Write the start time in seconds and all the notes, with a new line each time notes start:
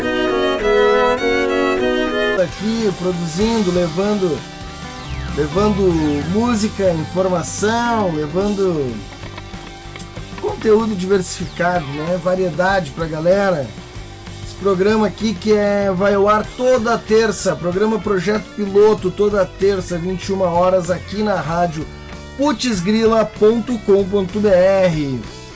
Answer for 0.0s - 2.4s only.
0.00 B3 D#4 F#4 D#5
0.29 A#3 C#4
0.58 G#3 B3 G#4 E5
1.17 A#3 C#4 F#4 F#5
1.49 E5
1.79 B3 D#4 D#5
2.08 F4 G#4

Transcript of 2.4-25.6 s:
aqui produzindo, levando levando música, informação, levando conteúdo diversificado, né? Variedade pra galera. Esse programa aqui que é vai ao ar toda terça, programa Projeto Piloto toda terça, 21 horas aqui na rádio putzgrila.com.br.